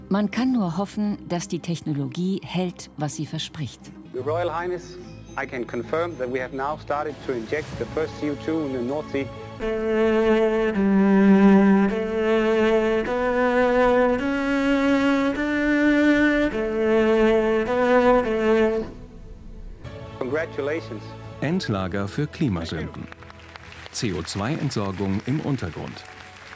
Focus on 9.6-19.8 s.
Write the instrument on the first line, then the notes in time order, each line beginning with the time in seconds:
cello
9.60 A3
10.73 G3
11.89 A3
13.06 B3
14.19 C#4
15.35 D4
16.52 A3
17.66 B3
18.24 A3